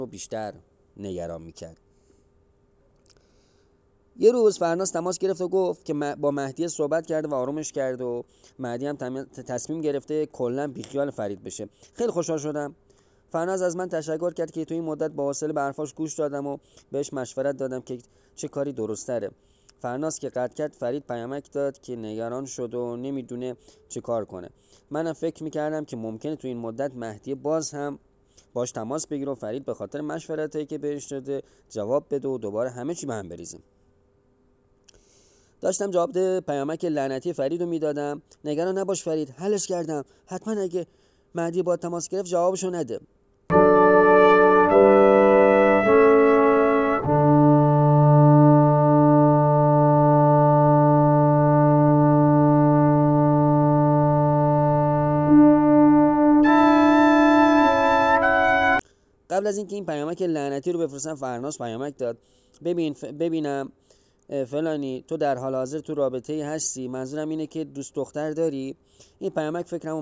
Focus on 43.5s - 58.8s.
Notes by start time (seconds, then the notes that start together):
43.50 F#3 D4 A4 D5
44.69 G3 B4 E5
45.84 A3 C#4 A4
47.04 D3 D4 F#5
55.27 D4
56.43 E4 A5
57.61 C#4
58.21 F#5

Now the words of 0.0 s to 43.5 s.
رو بیشتر نگران می‌کرد. یه روز فرناز تماس گرفت و گفت که با مهدی صحبت کرده و آرومش کرد و مهدی هم تصمیم گرفته کلا بیخیال فرید بشه. خیلی خوشحال شدم. فرناز از من تشکر کرد که تو این مدت با حوصله به گوش دادم و بهش مشورت دادم که چه کاری درستره فرناز که قطع کرد فرید پیامک داد که نگران شد و نمی‌دونه چه کار کنه. منم فکر می‌کردم که ممکنه تو این مدت مهدی باز هم باش تماس بگیره و فرید به خاطر مشورتایی که بهش داده جواب بده و دوباره همه چی به هم بریزه. داشتم جواب پیامک لعنتی فرید رو می‌دادم. نگران نباش فرید حلش کردم. حتما اگه مهدی با تماس گرفت جوابشو نده.